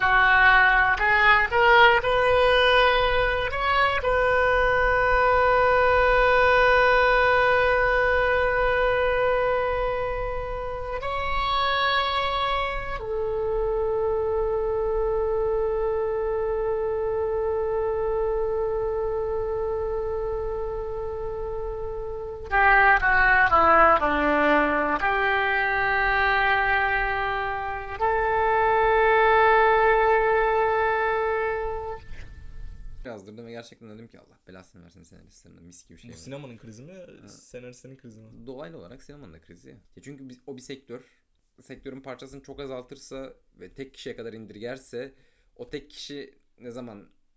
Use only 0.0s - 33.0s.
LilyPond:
\new Staff \with { instrumentName = "oboe" } { \time 4/4 \tempo 4 = 60 fis'4 gis'8 ais'8 b'4. cis''8 | b'1~ | b'2. cis''4~ | cis''4 a'2.~ |
a'1~ | a'2~ a'8 g'8 fis'8 e'8 | d'4 g'2. | a'1 | }